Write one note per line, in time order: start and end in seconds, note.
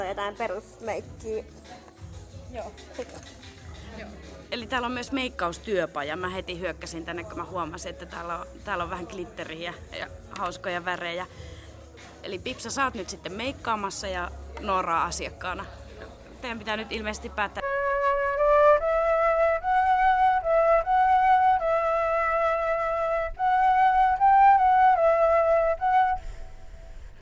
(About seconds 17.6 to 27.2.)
17.60 18.37 C#5
18.37 18.78 D5
18.79 19.60 E5
19.60 20.41 F#5
20.42 20.82 E5
20.83 21.59 F#5
21.59 23.31 E5
23.36 24.17 F#5
24.18 24.57 G5
24.57 24.95 F#5
24.95 25.76 E5
25.78 26.19 F#5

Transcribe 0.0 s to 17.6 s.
on jotain perusmeikkiä. Joo. Joo. Eli täällä on myös meikkaustyöpaja. Mä heti hyökkäsin tänne, kun mä huomasin, että täällä on, täällä on vähän glitteriä ja hauskoja värejä. Eli Pipsa, sä oot nyt sitten meikkaamassa ja Noora asiakkaana. Teidän pitää nyt ilmeisesti päättää,